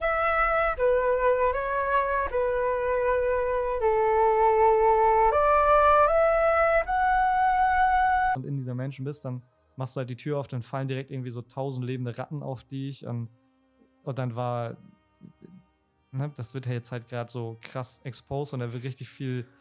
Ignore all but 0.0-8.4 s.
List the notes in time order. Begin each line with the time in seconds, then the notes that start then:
0.00 E5
0.77 B4
1.52 C#5
2.30 B4
3.80 A4
5.31 D5
6.07 E5
6.85 F#5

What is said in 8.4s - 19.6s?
und in dieser Menschen bist, dann machst du halt die Tür auf, dann fallen direkt irgendwie so tausend lebende Ratten auf dich und, und dann war ne, das wird ja jetzt halt gerade so krass exposed und da wird richtig viel,